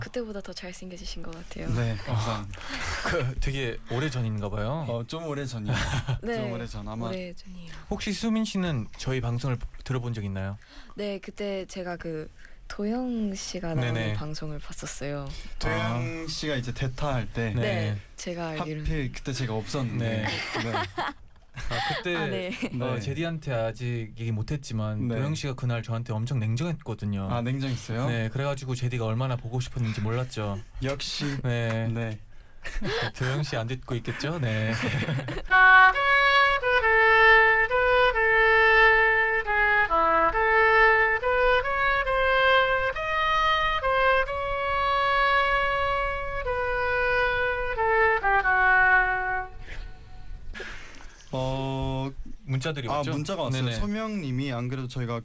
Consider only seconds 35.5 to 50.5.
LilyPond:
\new Staff \with { instrumentName = "oboe" } { \time 4/4 \tempo 4 = 137 fis'4 cis''4. b'8 a'4~ | a'4 b'4 a'2~ | a'4 gis'4 e'4 a'4~ | a'4 b'4 cis''4 c''4~ |
c''4 dis''2 c''4 | cis''1~ | cis''4 b'2. | a'4 g'8 fis'2~ fis'8 | }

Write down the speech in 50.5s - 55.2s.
어, 문자들이 아 왔죠. 문자가 왔어요. 네네. 서명님이 안 그래도 저희가